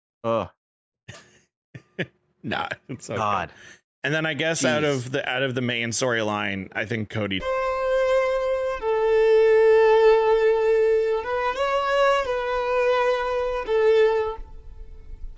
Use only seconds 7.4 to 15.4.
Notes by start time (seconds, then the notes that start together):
7.40 C5
8.80 A4
11.23 B4
11.55 C#5
12.25 B4
13.66 A4